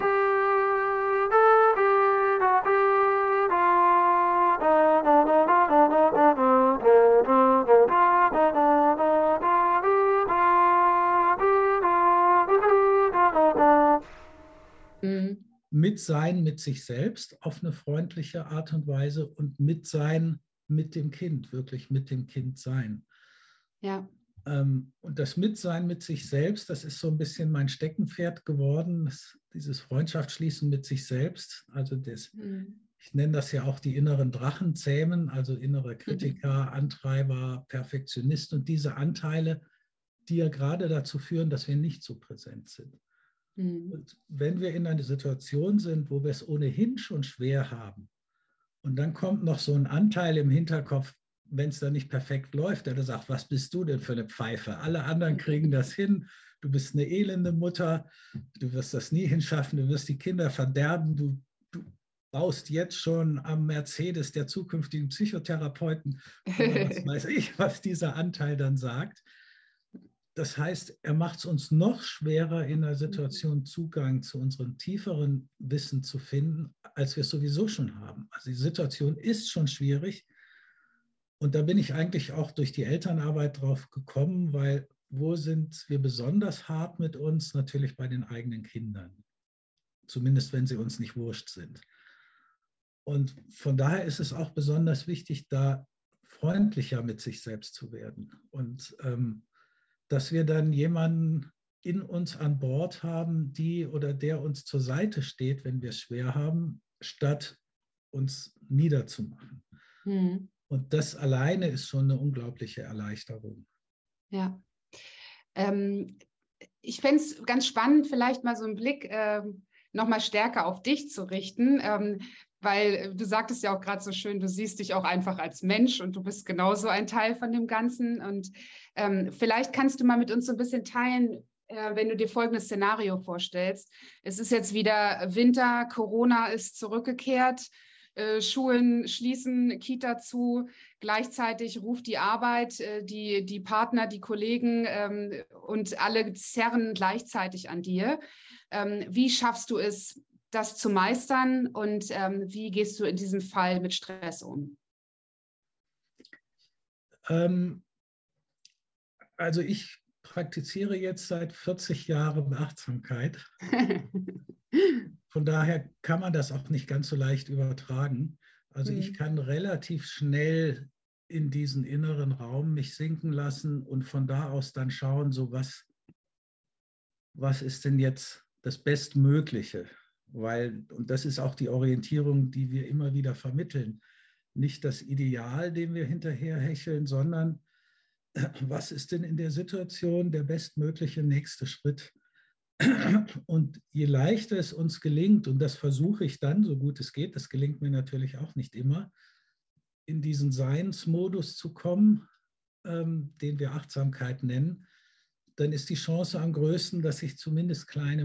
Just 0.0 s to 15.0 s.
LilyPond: \new Staff \with { instrumentName = "trombone" } { \time 4/4 \tempo 4 = 137 g'2. a'4 | g'4. fis'8 g'2 | f'2~ f'8 dis'4 d'8 | dis'8 f'8 d'8 dis'8 d'8 c'4 ais8~ |
ais8 c'4 ais8 f'4 dis'8 d'8~ | d'8 dis'4 f'4 g'4 f'8~ | f'2 g'4 f'4~ | f'8 g'16 gis'16 g'4 f'8 dis'8 d'4 | }